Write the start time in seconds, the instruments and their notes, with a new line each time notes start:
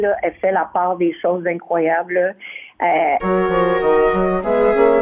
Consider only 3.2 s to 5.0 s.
3.20 bassoon F#3, horn F#4, viola A#4, flute C#5
3.49 bassoon F3
3.81 bassoon D#3, flute D#5
4.13 bassoon F#3
4.42 bassoon G#3, horn B3, viola G#4, flute E5
4.73 bassoon A#3, horn C#4